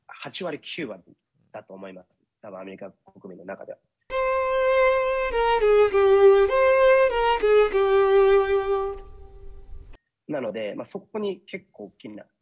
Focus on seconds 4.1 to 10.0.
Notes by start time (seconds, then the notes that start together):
4.10 C5
5.31 A#4
5.61 G#4
5.92 G4
6.49 C5
7.09 A#4
7.41 G#4
7.72 G4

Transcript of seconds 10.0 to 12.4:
なので、まあ、そこに結構大きな